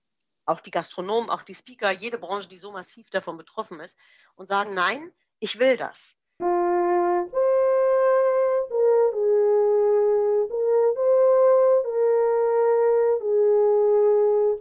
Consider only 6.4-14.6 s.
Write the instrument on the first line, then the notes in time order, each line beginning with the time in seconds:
horn
6.40 F4
7.32 C5
8.70 A#4
9.12 G#4
10.50 A#4
10.95 C5
11.84 A#4
13.20 G#4